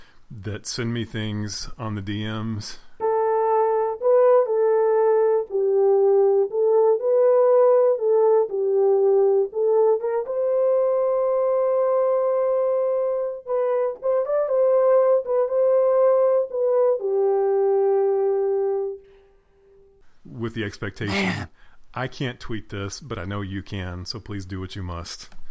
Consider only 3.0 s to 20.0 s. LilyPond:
\new Staff \with { instrumentName = "horn" } { \time 4/4 \tempo 4 = 120 a'2 b'4 a'4~ | a'4 g'2 a'4 | b'2 a'4 g'4~ | g'4 a'4 ais'8 c''4.~ |
c''1~ | c''4 b'4 c''8 d''8 c''4~ | c''8 b'8 c''2 b'4 | g'1 | }